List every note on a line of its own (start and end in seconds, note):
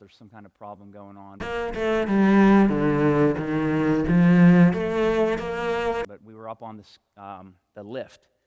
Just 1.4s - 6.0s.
1.40 1.73 A#3
1.74 2.07 A3
2.07 2.68 G3
2.68 3.35 D3
3.37 4.04 D#3
4.08 4.73 F3
4.73 5.38 A3
5.38 6.05 A#3